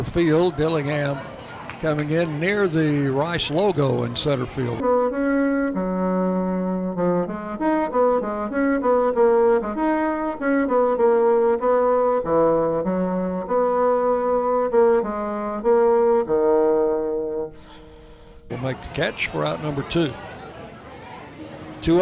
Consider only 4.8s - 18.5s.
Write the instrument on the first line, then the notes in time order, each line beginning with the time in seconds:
bassoon
4.80 B3
5.10 C#4
5.74 F#3
6.95 F3
7.26 G#3
7.59 D#4
7.91 B3
8.20 G#3
8.49 C#4
8.81 B3
9.14 A#3
9.61 G#3
9.75 D#4
10.40 C#4
10.67 B3
10.97 A#3
11.59 B3
12.24 E3
12.84 F#3
13.47 B3
14.71 A#3
15.02 G#3
15.62 A#3
16.26 D#3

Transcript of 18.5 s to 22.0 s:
will make the catch for out number two. Two